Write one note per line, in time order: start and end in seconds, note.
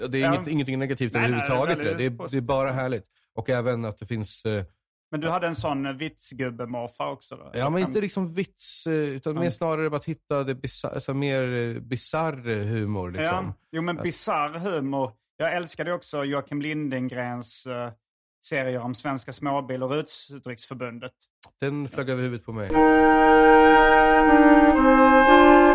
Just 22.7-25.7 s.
22.70 23.73 D#3
22.70 25.24 D#4
22.70 24.73 A#4
22.70 24.76 G5
23.73 24.24 D#4
24.26 24.75 D4
24.73 25.25 C4
24.73 25.75 C5
24.73 25.75 G#5
25.25 25.75 D4
25.25 25.75 F4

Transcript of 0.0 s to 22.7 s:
och Det är Ja. inget, ingenting negativt Nej, nej, överhuvudtaget. det är Det, det, är, det är bara härligt. Och även att det finns, eh, Men du hade en sån eh, vitsgubbe-morfar också? Då? ja men inte liksom vits, eh, utan mer Ja. snarare bara att hitta det bizarr, alltså mer eh, bisarr humor. Liksom. Ja, jo men bisarr humor. Jag älskade också Joakim Lindengrens serier om Svenska Småbil och Rusdrycksförbundet. Den flög över huvudet på mig.